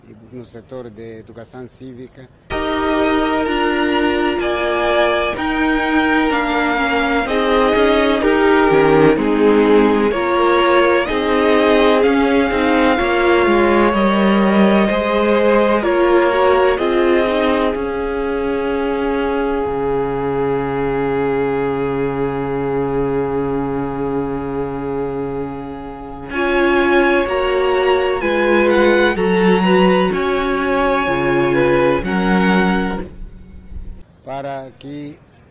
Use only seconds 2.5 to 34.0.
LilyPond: <<
  \new Staff \with { instrumentName = "violin" } { \time 4/4 \tempo 4 = 63 dis''4 ais''4 gis''4 g''4 | f''4 dis''4 ais'4 gis'4 | cis''4 dis''4 f''2 | dis''2 cis''4 dis''4 |
f''1~ | f''1~ | f''4 gis''4 ais''4 gis''8 fis''8 | ais''4 gis''2 fis''4 | }
  \new Staff \with { instrumentName = "violin" } { \time 4/4 ais'2 d''4 ais'4~ | ais'4 gis'4 g'4 dis'4 | ais'4 gis'2 cis''4~ | cis''4 c''4 ais'4 gis'4~ |
gis'1~ | gis'1~ | gis'4 cis''2 b'4 | a'8 b'8 cis''4. b'8 ais'4 | }
  \new Staff \with { instrumentName = "viola" } { \time 4/4 g'4 f'2 dis'4 | d'8 cis'8 dis'4. cis'8 c'4 | f'4 dis'4 cis'8 dis'8 f'4 | ais'4 gis'4 f'8 fis'8 f'8 dis'8 |
cis'1~ | cis'1~ | cis'4 f'4 fis'4 f'4 | fis'2 f'4 cis'4 | }
  \new Staff \with { instrumentName = "cello" } { \time 4/4 dis'4 d'4 ais4 dis'4 | ais4 c'8 cis'8 dis'8 dis8 gis4 | ais4 c'4 cis'8 c'8 ais8 gis8 | g4 gis4 ais4 c'4 |
cis'2 cis2~ | cis1~ | cis4 cis'4 ais4 gis4 | fis4 cis'4 cis4 fis4 | }
>>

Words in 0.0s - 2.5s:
no setor de educação cívica,